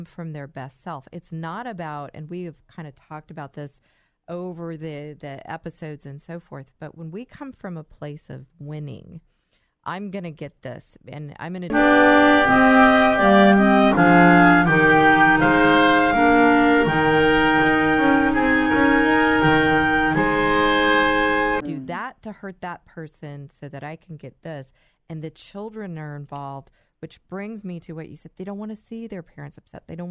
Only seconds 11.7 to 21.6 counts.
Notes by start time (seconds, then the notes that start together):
11.70 B3 D4 G4 D5
12.44 C4 D#5
13.17 G3 A#3 D5
13.57 C4 D#5
13.93 F3 D4 G#4 F5
14.65 D#3 D#4 G4 G5
15.39 G#3 C5 F5
16.13 A#3 D4 A#4
16.86 D#3 D#4 G5
17.61 D#4
17.98 C#4
18.32 C4 G#4 G#5
18.69 C#4 A#4
19.04 D#4
19.41 D#3 G5
20.13 G#3 C5 G#5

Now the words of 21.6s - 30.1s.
do Mm. that to hurt that person so that I can get this. And the children are involved, which brings me to what you said. They don't want to see their parents upset. They don't